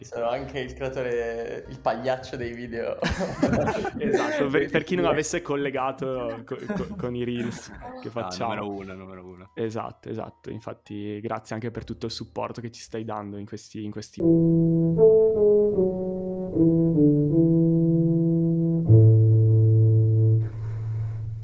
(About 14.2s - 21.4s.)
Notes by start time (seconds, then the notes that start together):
14.20 E3
14.97 A3
15.34 G#3
15.74 F#3
16.55 E3
16.93 D3
17.30 E3
18.87 A2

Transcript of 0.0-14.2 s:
Sono anche il creatore, il pagliaccio dei video. Esatto, per, per chi non avesse collegato co- co- con i reels che Ah, facciamo. numero uno, numero uno. Esatto, esatto. Infatti, grazie anche per tutto il supporto che ci stai dando in questi, in questi